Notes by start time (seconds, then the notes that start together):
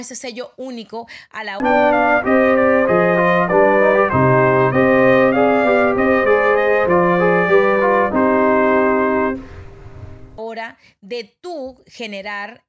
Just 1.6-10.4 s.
1.60 B3 D4 D5 G5
1.92 F5
2.22 C4 G4 C5 D#5
2.56 D5
2.86 F3 G#4 D#5
3.17 F4
3.47 G3 D4 B4 D5
3.80 D#4
3.94 G4
4.09 C3 D#4 G4 C5
4.71 C4 G4 C5 D#5
5.32 G#4 D5 F5
5.64 B3 G4
5.95 C4 C5 D#5
6.23 G#3 G#4 D5
6.55 D#5
6.86 F3 F4 D5
7.19 G#4
7.47 G3 G4 B4
7.80 F4
8.10 C4 D#4 G4 C5